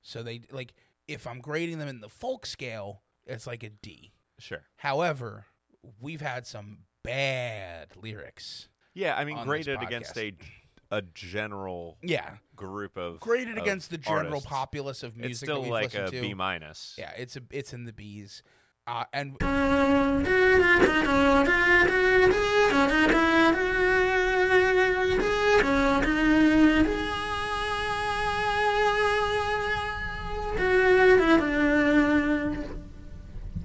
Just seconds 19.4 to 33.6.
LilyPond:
\new Staff \with { instrumentName = "cello" } { \time 4/4 \tempo 4 = 145 cis'2 fis'4 f'8 dis'8 | cis'4 f'4 fis'4 gis'4 | cis'8 dis'8 e'4 fis'2~ | fis'2 gis'4 cis'4 |
dis'2 gis'2~ | gis'1~ | gis'2. fis'4~ | fis'8 e'8 d'2. | }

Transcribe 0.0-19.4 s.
So they like if I'm grading them in the folk scale, it's like a D. Sure. However, we've had some bad lyrics. Yeah, I mean, graded against a a general Yeah, group of graded of against the general artists, populace of music. It's still like a to. B minus. Yeah, it's a it's in the B's, uh, and